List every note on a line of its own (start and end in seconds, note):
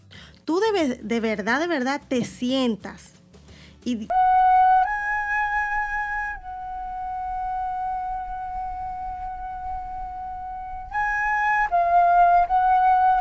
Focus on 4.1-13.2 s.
4.10 4.84 F#5
4.84 6.35 G#5
6.35 10.91 F#5
10.91 11.67 G#5
11.70 12.46 F5
12.47 13.20 F#5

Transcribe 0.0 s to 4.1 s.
tú debes, de verdad, de verdad te sientas y,